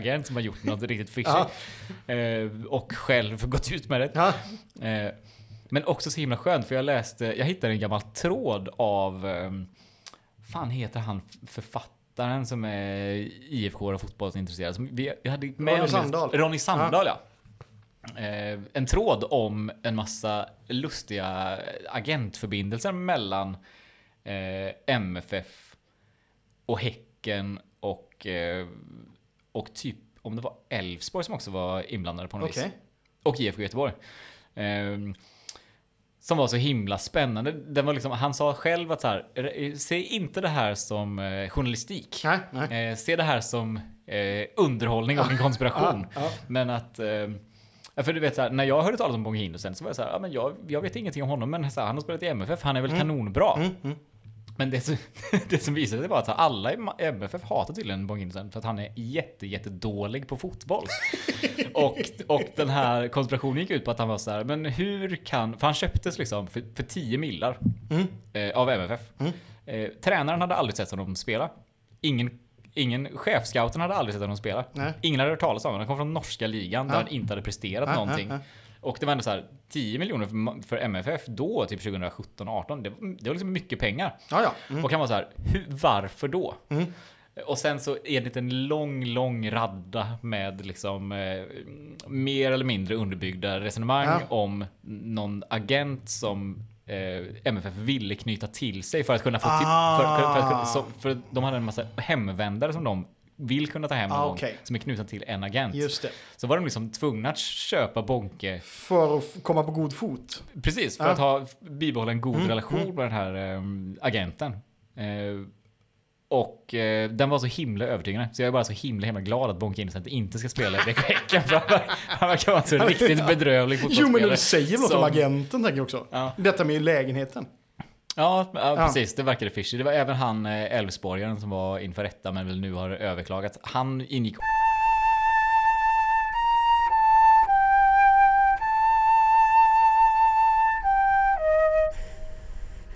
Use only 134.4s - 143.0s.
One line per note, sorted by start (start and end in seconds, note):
134.40 136.32 A5
136.32 136.89 A#5
136.89 137.45 A5
137.46 138.58 G5
138.59 140.82 A5
140.82 141.36 G5
141.36 141.92 D#5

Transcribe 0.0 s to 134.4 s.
agent som har gjort något riktigt fishy. Eh, och själv gått ut med det. Ja. Eh, men också så himla skönt för jag läste, jag hittade en gammal tråd av, eh, fan heter han författaren som är IFK och fotbollsintresserad? Som vi, vi hade med Ronny Sandahl. Ronny Sandahl ja. Eh, en tråd om en massa lustiga agentförbindelser mellan eh, MFF och Häcken och, eh, och typ om det var Elfsborg som också var inblandade på något vis. Okej. Och IFK Göteborg. Som var så himla spännande. Den var liksom, han sa själv att så här, "Eh, se inte det här som eh, journalistik. Nej, nej. Eh, se det här som eh, underhållning och en konspiration. Ja, ja. Men att... För du vet så här, när jag hörde talas om Bonge Hindersen så var jag så här, ja, men jag, jag vet ingenting om honom men så här, han har spelat i MFF, han är väl Mm. kanonbra. Men det, som- det som visade sig var att alla i MFF hatar tydligen Bonge Hindersen för att han är jätte, jätte dålig på fotboll. och, och den här konspirationen gick ut på att han var så här, men hur kan... För han köptes liksom för, för 10 millar eh, av MFF. Eh, tränaren hade aldrig sett honom spela. Ingen, ingen chefscouten hade aldrig sett honom spela. Nej. Ingen hade hört talas om honom. Han kom från norska ligan där han inte hade presterat Ja, någonting. Och det var ändå så här 10 miljoner för, för MFF då, typ 2017-18. Det, det var liksom mycket pengar. Ja, ja. Mm. Och han var så här, hur, varför då? Och sen så är det en lång, lång radda med liksom eh, mer eller mindre underbyggda resonemang Ja. om någon agent som MFF ville knyta till sig för att kunna få till, för, för, för, kunna, så, för de hade en massa hemvändare som de vill kunna ta hem någon Ah, gång, okej. som är knutna till en agent. Just det. Så var de liksom tvungna att köpa Bonke För att komma på god fot. Precis, för Ja. att ha, bibehålla en god Mm, relation med den här ehm, agenten. Eh, och eh, den var så himla övertygande. Så jag är bara så himla himla glad att Bonke Innocent inte ska spela i BK Häcken. För han- verkar vara så riktigt bedrövlig Jo, fotbollsspelare. men du säger något om som- agenten tänker jag också. Ja. Detta med lägenheten. Ja, ja, Ja. precis. Det verkade fishy. Det var även han eh, Elfsborgaren som var inför rätta men väl nu har överklagat. Han ingick